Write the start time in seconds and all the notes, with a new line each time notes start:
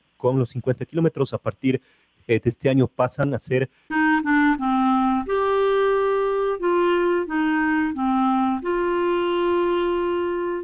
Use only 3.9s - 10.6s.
3.90 D#4
4.22 D4
4.57 C4
5.26 G4
6.59 F4
7.26 D#4
7.93 C4
8.62 F4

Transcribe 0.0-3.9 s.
con los 50 kilómetros. A partir de este año pasan a ser